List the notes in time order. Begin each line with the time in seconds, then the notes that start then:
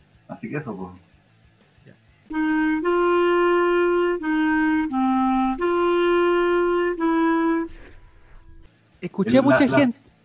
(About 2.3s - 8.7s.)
2.30 D#4
2.81 F4
4.19 D#4
4.88 C4
5.58 F4
6.97 E4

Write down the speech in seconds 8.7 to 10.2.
Escuché a mucha la- la- gente.